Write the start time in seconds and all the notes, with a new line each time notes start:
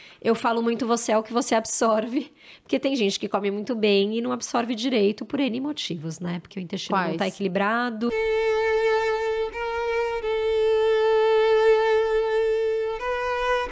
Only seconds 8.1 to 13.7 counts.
8.10 A4
9.52 A#4
10.22 A4
12.99 B4